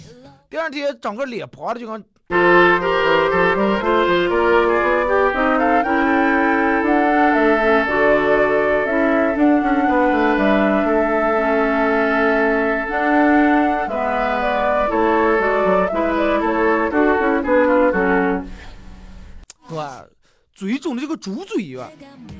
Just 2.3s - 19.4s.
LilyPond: <<
  \new Staff \with { instrumentName = "flute" } { \time 4/4 \tempo 4 = 119 c''1 | d''2 dis''8 f''8 g''4~ | g''4 fis''4 e''4 d''4~ | d''4 e''4 fis''2 |
e''1~ | e''4 fis''2 e''4 | d''4 cis''4 d''4 e''8 d''8 | cis''4 a'4 b'4 a'4 | }
  \new Staff \with { instrumentName = "oboe" } { \time 4/4 a'4 ais'4 a'8 ais'8 c''4 | ais'8. gis'8. g'4 a'8 ais'8 a'8~ | a'1~ | a'2. b'4~ |
b'4 a'2.~ | a'2. b'4~ | b'4 a'2 b'4 | a'4 fis'4 gis'8 f'8 fis'4 | }
  \new Staff \with { instrumentName = "clarinet" } { \time 4/4 f'4 g'2 f'4~ | f'4. g'8 dis'4 e'4~ | e'4. d'4 cis'8 fis'4~ | fis'4 e'4 d'2~ |
d'2 cis'2~ | cis'4 d'2 b4~ | b4 e'4 fis'4 e'4~ | e'4 fis'8 e'8 d'4 cis'4 | }
  \new Staff \with { instrumentName = "bassoon" } { \time 4/4 f4. e8 f8 g8 a8 f8 | ais4 b4 c'4 cis'4~ | cis'4 d'4 a4 d4~ | d4 cis'4 d'8 cis'8 b8 a8 |
g4 a2.~ | a4 d'2 gis4~ | gis4 a4 gis8 fis8 gis4 | a4 d'8 cis'8 b4 fis4 | }
>>